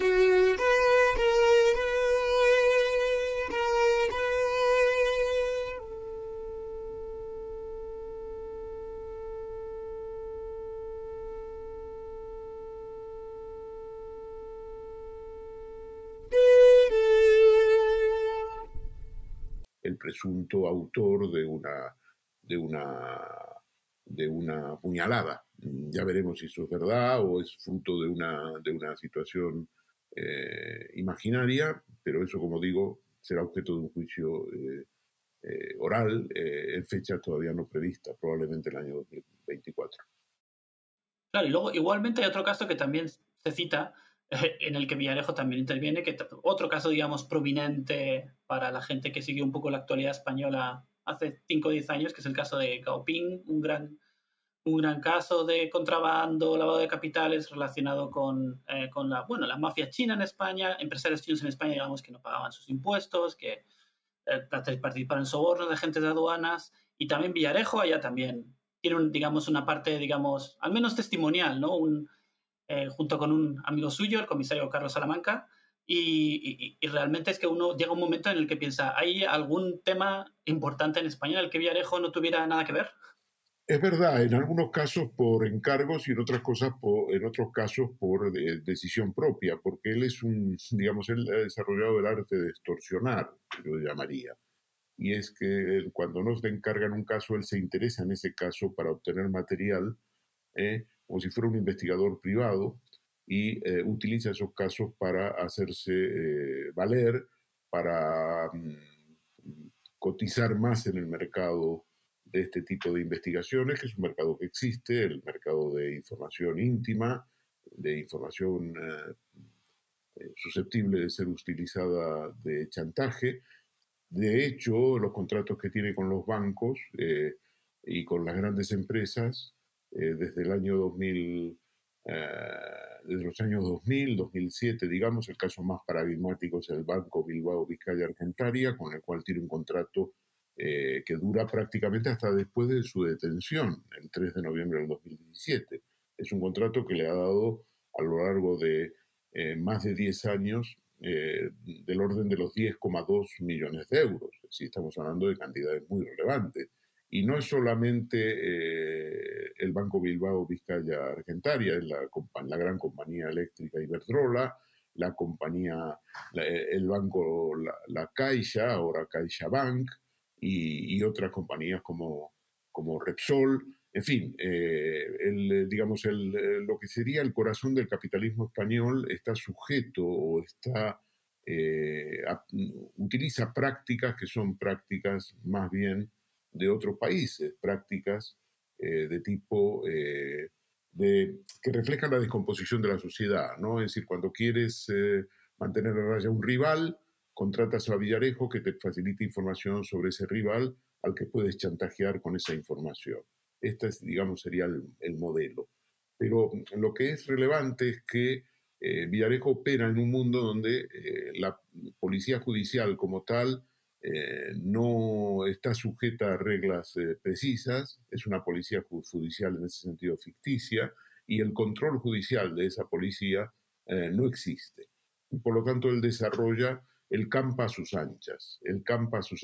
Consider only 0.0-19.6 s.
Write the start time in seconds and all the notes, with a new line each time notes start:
0.00 F#4
0.57 B4
1.17 A#4
1.74 B4
3.51 A#4
4.11 B4
5.79 A4
16.31 B4
16.89 A4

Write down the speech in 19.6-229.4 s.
el presunto autor de una, de una, de una puñalada. Ya veremos si eso es verdad o es fruto de una, de una situación eh, imaginaria, pero eso, como digo, será objeto de un juicio eh, eh, oral en fecha todavía no prevista, probablemente el año 2024. Claro, y luego igualmente hay otro caso que también se cita, en el que Villarejo también interviene, que otro caso, digamos, prominente para la gente que siguió un poco la actualidad española hace 5 o 10 años, que es el caso de Gaoping, un gran, un gran caso de contrabando, lavado de capitales relacionado con, eh, con la, bueno, mafia china en España, empresarios chinos en España, digamos, que no pagaban sus impuestos, que eh, participaron en sobornos de agentes de aduanas, y también Villarejo, allá también tiene, digamos, una parte, digamos, al menos testimonial, ¿no? Un, eh, junto con un amigo suyo, el comisario Carlos Salamanca, y, realmente es que uno llega un momento en el que piensa, ¿hay algún tema importante en España en el que Villarejo no tuviera nada que ver? Es verdad, en algunos casos por encargos y en otras cosas por, en otros casos por decisión propia, porque él es un, digamos, él ha desarrollado el arte de extorsionar, yo llamaría. Y es que cuando nos le encargan un caso, él se interesa en ese caso para obtener material, ¿eh? como si fuera un investigador privado, y eh, utiliza esos casos para hacerse eh, valer, para mm, cotizar más en el mercado de este tipo de investigaciones, que es un mercado que existe, el mercado de información íntima, de información eh, susceptible de ser utilizada de chantaje. De hecho, los contratos que tiene con los bancos y con las grandes empresas, desde el año 2000, eh, desde los años 2000, 2007, digamos, el caso más paradigmático es el Banco Bilbao Vizcaya Argentaria, con el cual tiene un contrato eh, que dura prácticamente hasta después de su detención, el 3 de noviembre del 2017. Es un contrato que le ha dado a lo largo de eh, más de 10 años del orden de los 10,2 millones de euros. Si estamos hablando de cantidades muy relevantes. Y no es solamente eh, el Banco Bilbao Vizcaya Argentaria, es la, la, gran compañía eléctrica Iberdrola, la compañía, el banco La, Caixa, ahora Caixa Bank, y, otras compañías como, como Repsol. En fin, eh, el, digamos, el, lo que sería el corazón del capitalismo español está sujeto o está, eh, utiliza prácticas que son prácticas más bien de otros países, prácticas eh, de tipo eh, de, que reflejan la descomposición de la sociedad, ¿no? Es decir, cuando quieres eh, mantener a raya un rival, contratas a Villarejo que te facilite información sobre ese rival al que puedes chantajear con esa información. Este, es, digamos, sería el, modelo. Pero lo que es relevante es que Villarejo opera en un mundo donde la policía judicial como tal eh, no está sujeta a reglas eh, precisas, es una policía judicial en ese sentido ficticia, y el control judicial de esa policía eh, no existe. Y por lo tanto, él desarrolla el campa a sus anchas, el campa a sus